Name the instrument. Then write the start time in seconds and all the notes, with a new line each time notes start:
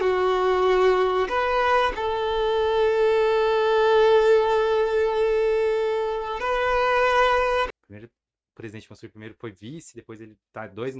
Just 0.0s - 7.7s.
violin
0.00 F#4
1.28 B4
1.95 A4
6.39 B4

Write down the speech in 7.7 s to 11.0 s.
Primeiro, presidente Mansur primeiro foi vice, depois ele tá dois Sim.